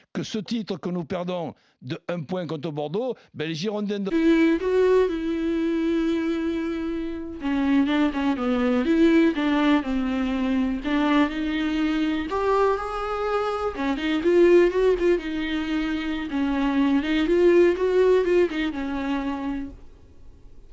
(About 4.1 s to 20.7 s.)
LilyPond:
\new Staff \with { instrumentName = "viola" } { \time 4/4 \tempo 4 = 123 e'4 fis'4 e'2~ | e'2~ e'8. cis'4 d'16~ | d'16 cis'8 b4 e'4 d'4 c'16~ | c'4.~ c'16 d'4 dis'4~ dis'16~ |
dis'8. g'4 gis'2 cis'16~ | cis'16 dis'8 f'4 fis'8 f'8 dis'4~ dis'16~ | dis'4 cis'4. dis'8 f'4 | fis'4 f'8 dis'8 cis'2 | }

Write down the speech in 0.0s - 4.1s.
que ce titre que nous perdons de un point contre Bordeaux, ben les Girondins de